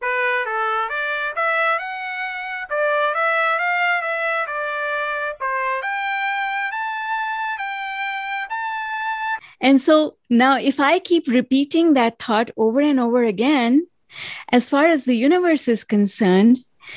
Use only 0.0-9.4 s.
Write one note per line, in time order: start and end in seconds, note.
0.01 0.45 B4
0.45 0.89 A4
0.89 1.34 D5
1.35 1.78 E5
1.78 2.68 F#5
2.69 3.14 D5
3.14 3.58 E5
3.58 4.01 F5
4.01 4.46 E5
4.46 5.36 D5
5.40 5.81 C5
5.81 6.71 G5
6.71 7.58 A5
7.58 8.47 G5
8.49 9.39 A5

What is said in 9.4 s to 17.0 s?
And so now, if I keep repeating that thought over and over again, as far as the universe is concerned,